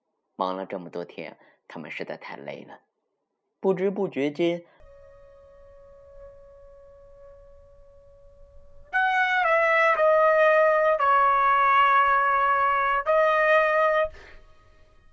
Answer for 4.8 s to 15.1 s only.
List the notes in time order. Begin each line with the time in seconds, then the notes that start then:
4.80 C#5
8.92 F#5
9.44 E5
9.96 D#5
10.99 C#5
13.06 D#5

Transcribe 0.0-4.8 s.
忙了这么多天，他们实在太累了。不知不觉间，